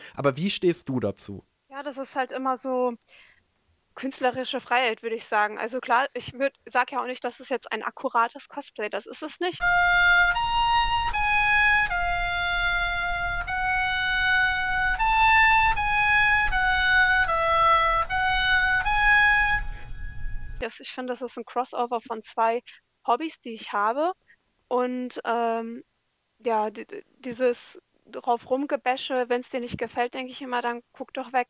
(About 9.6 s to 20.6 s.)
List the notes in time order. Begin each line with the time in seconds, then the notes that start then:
9.60 F5
10.34 A#5
11.13 G#5
11.89 F5
13.46 F#5
14.98 A5
15.75 G#5
16.51 F#5
17.27 E5
18.09 F#5
18.84 G#5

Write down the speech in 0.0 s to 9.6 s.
Aber wie stehst du dazu? Ja, das ist halt immer so künstlerische Freiheit, würde ich sagen. Also klar, ich sage ja auch nicht, dass es jetzt ein akkurates Cosplay, das ist es nicht.